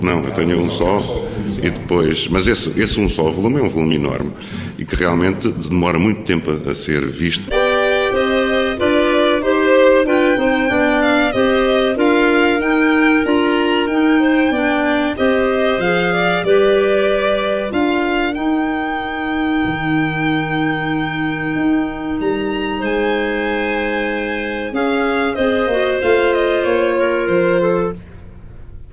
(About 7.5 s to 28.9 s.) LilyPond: <<
  \new Staff \with { instrumentName = "violin" } { \time 4/4 \tempo 4 = 94 g''4 dis''4 d''4 c''4 | g''4. f''8 dis''4 f''4 | g''4 ais''4 g''2 | dis''4 f''4 d''2 |
f''4 g''2.~ | g''2. ais''4 | gis''2. f''4 | dis''4 f''8 dis''8 cis''4 c''4 | }
  \new Staff \with { instrumentName = "clarinet" } { \time 4/4 d''4 c''4 b'4 c''4 | b'8 c''8 d''4 c''4 ais'4~ | ais'2~ ais'8 c''8 d''4 | c''4. d''8 b'2 |
ais'1~ | ais'1 | c''2. gis'4 | c''2~ c''8 ais'4 a'8 | }
  \new Staff \with { instrumentName = "clarinet" } { \time 4/4 g'2 f'4 g'4 | f'8 dis'8 d'4 g'4 f'4 | dis'4 f'4 dis'4 d'4 | g'4 gis'4 g'2 |
f'4 dis'2.~ | dis'1~ | dis'2. cis'4 | gis'8 fis'8 f'2. | }
  \new Staff \with { instrumentName = "tuba" } { \time 4/4 b4 c'4 d'4 dis'4 | d'8 c'8 b4 c'4 d'4 | dis'4 d'4 dis'4 b4 | c'4 f4 g2 |
d'4 dis'2 dis4~ | dis2 dis'4 g4 | gis2. cis'4 | c'8 ais8 a4 ais4 f4 | }
>>